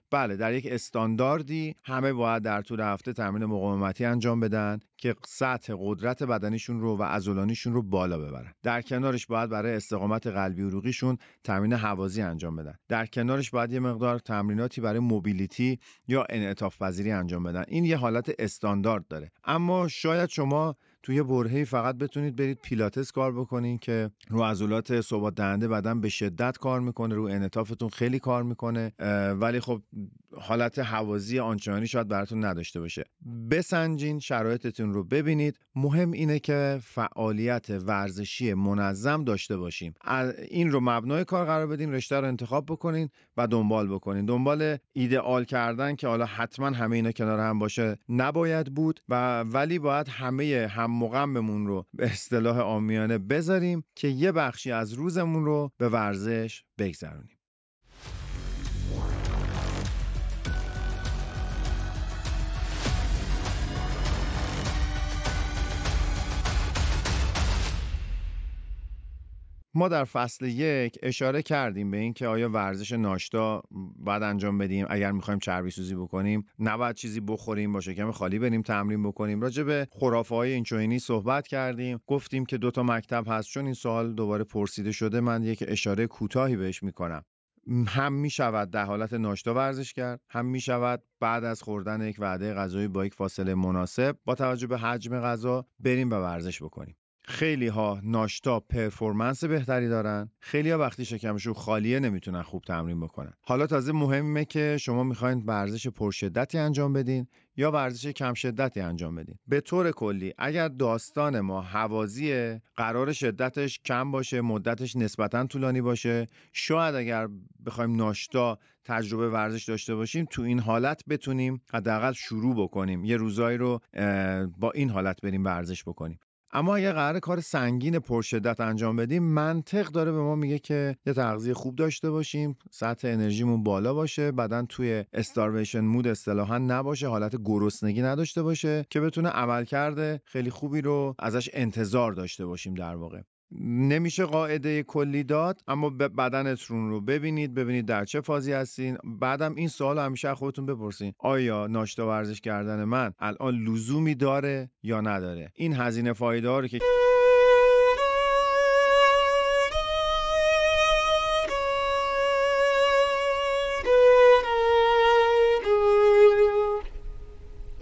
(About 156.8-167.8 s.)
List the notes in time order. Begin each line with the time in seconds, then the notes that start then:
156.80 B4
157.97 C#5
159.71 D#5
161.48 C#5
163.85 B4
164.43 A#4
165.63 G#4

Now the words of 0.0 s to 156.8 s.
بله در یک استانداردی همه باید در طول هفته تمرین مقاومتی انجام بدن که سطح قدرت بدنیشون رو و عضلانیشون رو بالا ببرن. در کنارش باید برای استقامت عضلات قلبی عروقیشون تمرین هوازی انجام بدن. در کنارش باید یه مقدار تمریناتی برای موبیلیتی یا انعطاف پذیری انجام بدن. این یه حالت استاندارد داره. اما شاید شما توی برهی فقط بتونید برید پیلاتس کار بکنین که رو عضلات ثبات دهنده بدن به شدت کار می‌کنه رو انعطافتون خیلی کار می‌کنه ولی خب حالت حوازی آنچنانی شاید براتون نداشته باشه. بسنجین شرایطتون رو ببینید. مهم اینه که فعالیت ورزشی منظم داشته باشیم. این رو مبنای کار قرار بدین رشته رو انتخاب بکنین و دنبال بکنین. دنبال ایدئال کردن که حالا حتما همه اینا کنار هم باشه نباید بود و ولی باید همه هم مقممون رو به اصطلاح آمیانه بذاریم که یه بخشی از روزمون رو به ورزش بگذرونیم. ما در فصل یک اشاره کردیم به اینکه آیا ورزش ناشتا باید انجام بدیم اگر می‌خوایم چربی سوزی بکنیم. نباید چیزی بخوریم با شکم خالی بریم تمرین بکنیم. راجع به خرافه های اینچوینی صحبت کردیم. گفتیم که دوتا مکتب هست. چون این سوال دوباره پرسیده شده من یک اشاره کوتاهی بهش می‌کنم. هم می شود در حالت ناشتا ورزش کرد هم می شود بعد از خوردن یک وعده غذایی با یک فاصله مناسب با توجه به حجم غذا بریم و ورزش بکنیم. خیلی ها ناشتا پرفورمنس بهتری دارن. خیلی ها وقتی شکمشون خالیه نمی‌تونن خوب تمرین بکنن. حالا تازه مهمه که شما می‌خواین ورزش پرشدتی انجام بدین یا ورزش کم شدتی انجام بدین. به طور کلی اگر داستان ما حوازیه قرار شدتش کم باشه مدتش نسبتا طولانی باشه شاید اگر بخوایم ناشتا تجربه ورزش داشته باشیم تو این حالت بتونیم حداقل شروع بکنیم. یه روزایی رو با این حالت بریم ورزش بکنیم. اما اگه قرار کار سنگین پرشدت انجام بدیم منطق داره به ما میگه که یه تغذیه خوب داشته باشیم سطح انرژیمون بالا باشه بدن توی استارویشن مود اصطلاحا نباشه حالت گرسنگی نداشته باشه که بتونه عمل کرده خیلی خوبی رو ازش انتظار داشته باشیم در واقع. نمیشه قاعده کلی داد اما بدنتون رو ببینید ببینید در چه فازی هستین. بعدم این سوال همیشه خودتون بپرسین. آیا ناشتا ورزش کردن من الان لزومی داره یا نداره؟ این هزینه فایده رو که